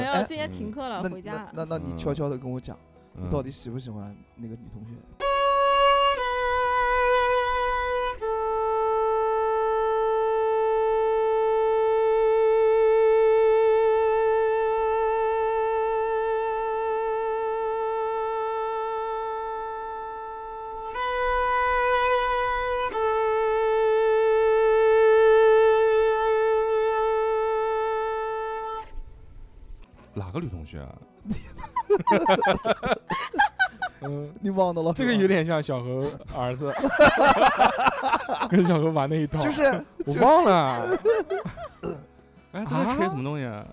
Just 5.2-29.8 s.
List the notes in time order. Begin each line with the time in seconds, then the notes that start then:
5.20 C#5
6.17 B4
8.20 A4
20.93 B4
22.92 A4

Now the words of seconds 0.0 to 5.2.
哎没有，今天停课了，回家那。那那你嗯悄悄的跟我讲，你嗯到底喜不喜欢那个女同学？